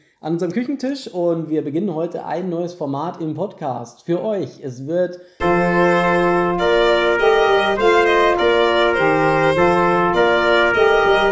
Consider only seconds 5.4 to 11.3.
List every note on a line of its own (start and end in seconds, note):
5.40 6.60 F3
5.40 7.17 F4
5.40 6.57 A4
5.40 6.58 C5
6.58 7.19 A#3
6.58 7.76 A#4
6.58 7.17 D5
7.17 7.48 A3
7.17 7.77 G4
7.17 7.78 D#5
7.48 7.77 G3
7.76 8.37 A3
7.76 8.96 F4
7.76 8.36 C5
7.76 8.05 F5
8.05 8.35 D#5
8.37 8.97 A#3
8.37 9.56 A#4
8.37 8.93 D5
8.93 9.55 D#3
8.93 9.54 G4
8.93 10.12 C5
9.54 10.13 F3
9.54 10.73 F4
9.54 10.15 A4
10.13 10.73 A#3
10.13 11.31 A#4
10.13 10.73 D5
10.74 11.04 A3
10.74 11.31 G4
10.74 11.31 D#5
11.04 11.31 G3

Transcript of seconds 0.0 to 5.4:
an unserem Küchentisch und wir beginnen heute ein neues Format im Podcast für euch. Es wird